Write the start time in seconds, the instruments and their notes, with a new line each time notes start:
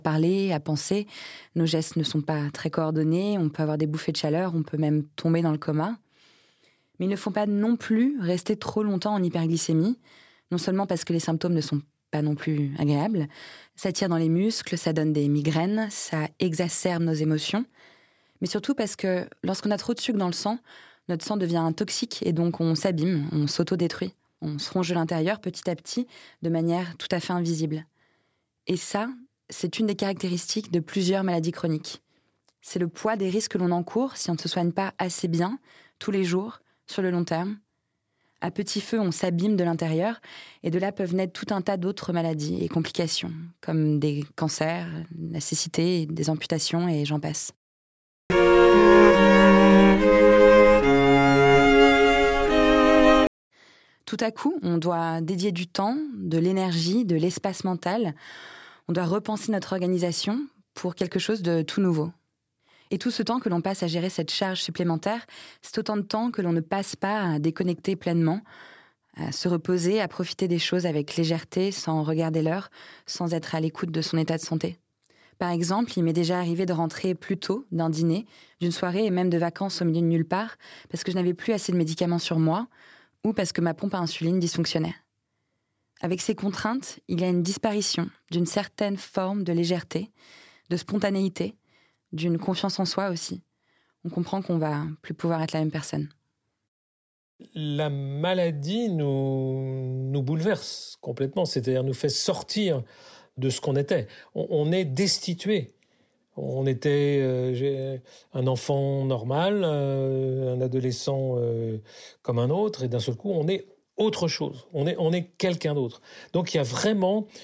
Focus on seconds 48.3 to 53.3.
48.30 cello A#3, viola F4, violin A#4 C#5
48.72 cello G#3
49.14 cello G3, viola D#4
49.97 cello G#3, violin G#4 C5
50.81 cello C#3, viola C#4, violin F5
51.64 cello C#4
52.47 cello C4, viola D#4, violin D#5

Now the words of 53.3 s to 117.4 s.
Tout à coup, on doit dédier du temps, de l'énergie, de l'espace mental, on doit repenser notre organisation pour quelque chose de tout nouveau. Et tout ce temps que l'on passe à gérer cette charge supplémentaire, c'est autant de temps que l'on ne passe pas à déconnecter pleinement, à se reposer, à profiter des choses avec légèreté, sans regarder l'heure, sans être à l'écoute de son état de santé. Par exemple, il m'est déjà arrivé de rentrer plus tôt d'un dîner, d'une soirée et même de vacances au milieu de nulle part, parce que je n'avais plus assez de médicaments sur moi, ou parce que ma pompe à insuline dysfonctionnait. Avec ces contraintes, il y a une disparition d'une certaine forme de légèreté, de spontanéité, d'une confiance en soi aussi. On comprend qu'on va plus pouvoir être la même personne. La maladie nous, nous bouleverse complètement, c'est-à-dire nous fait sortir de ce qu'on était. On, est destitué. On était euh, un enfant normal, euh, un adolescent euh, comme un autre, et d'un seul coup, on est autre chose. On est, on est quelqu'un d'autre. Donc il y a vraiment